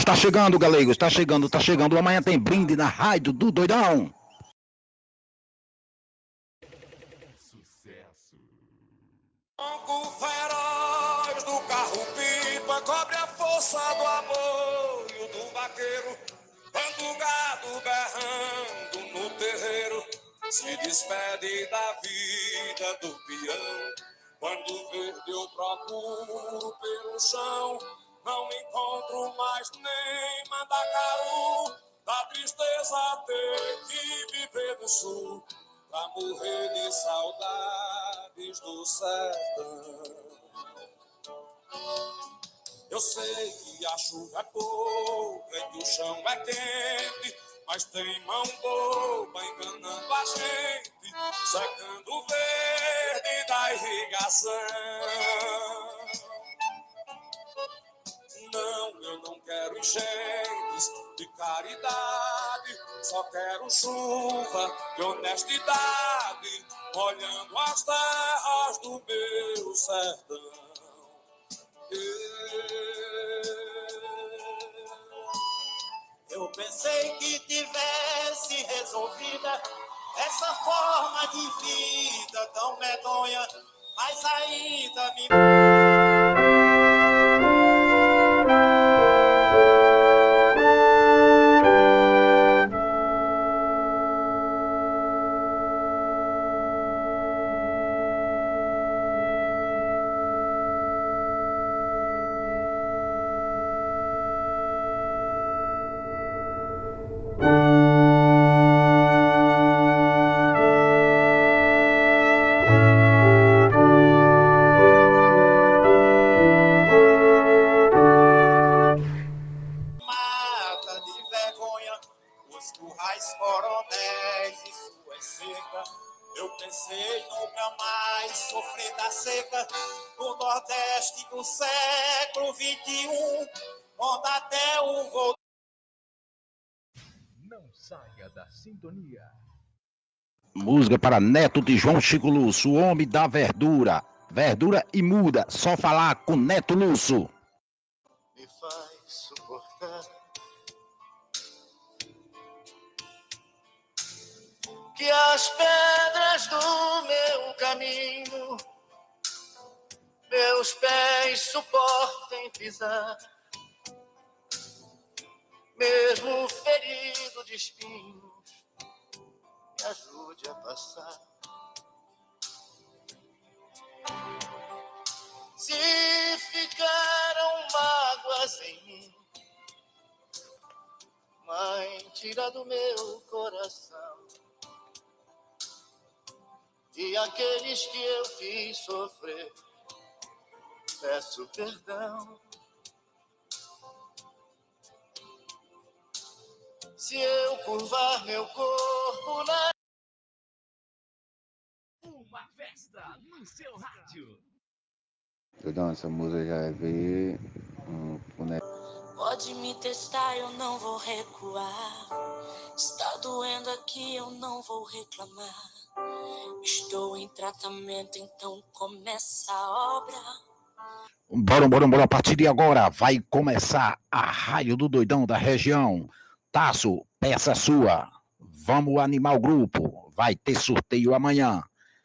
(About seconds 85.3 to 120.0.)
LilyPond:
<<
  \new Staff \with { instrumentName = "trumpet" } { \time 4/4 \tempo 4 = 57 f''4 e''4 f''4 g''4~ | g''4 a''4 g''4 e''4~ | e''1~ | e''1~ |
e''1~ | e''4 fis''2. | e''2. d''4~ | d''4 e''2 d''4 | }
  \new Staff \with { instrumentName = "horn" } { \time 4/4 c''2~ c''8 b'8 c''4 | cis''4 a'4 b'4 a'4~ | a'1~ | a'1~ |
a'1~ | a'1~ | a'2~ a'8 g'8 fis'4 | b'2 a'2 | }
  \new Staff \with { instrumentName = "trombone" } { \time 4/4 a'4 g'4 f'4 e'4~ | e'4 d'2 cis'4~ | cis'1~ | cis'1~ |
cis'1~ | cis'4 d'2.~ | d'2 cis'4 d'4~ | d'2 cis'4 fis'4 | }
  \new Staff \with { instrumentName = "tuba" } { \time 4/4 f4 c'4 d'4 c'8 ais8 | a4 d'4 g4 a4~ | a1~ | a1~ |
a1~ | a4 d2. | a2 a,4 d4 | g8 fis8 g8 e8 a4 d4 | }
>>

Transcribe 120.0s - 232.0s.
mata de vergonha os currais coronéis e suas secas. Eu pensei nunca mais sofrer da seca no Nordeste do século XXI, onde até o voo Não saia da sintonia. Música para Neto de João Chico Lúcio, o homem da verdura. Verdura e muda, só falar com Neto Lúcio. me faz suportar. Que as pedras do meu caminho, meus pés suportem pisar, mesmo ferido de espinhos, ajude a passar. Se ficaram mágoas em mim, mãe, tira do meu coração. E aqueles que eu fiz sofrer, peço perdão. Se eu curvar meu corpo na Uma festa no seu rádio. Doidão, essa música já é ver um boneco. Pode me testar, eu não vou recuar. Está doendo aqui, eu não vou reclamar. Estou em tratamento, então começa a obra. Bora, bora, bora. A partir de agora vai começar a raio do doidão da região. Taço, peça sua. Vamos animar o grupo. Vai ter sorteio amanhã.